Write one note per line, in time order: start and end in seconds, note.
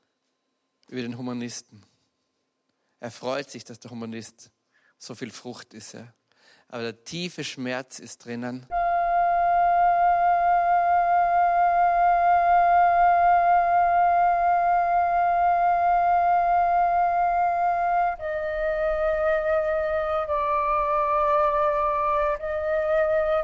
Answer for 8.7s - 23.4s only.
8.70 18.17 F5
18.18 20.27 D#5
20.27 22.37 D5
22.38 23.43 D#5